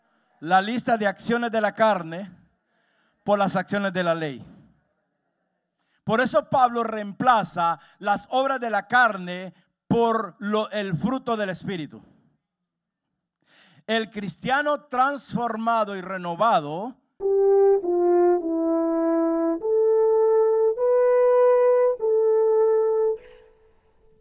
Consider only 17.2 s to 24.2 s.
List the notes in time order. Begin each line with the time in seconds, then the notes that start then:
17.20 G4
17.83 F4
18.40 E4
19.60 A4
20.76 B4
21.99 A4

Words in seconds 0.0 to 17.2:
la lista de acciones de la carne por las acciones de la ley. Por eso Pablo reemplaza las obras de la carne por el fruto del Espíritu. El cristiano transformado y renovado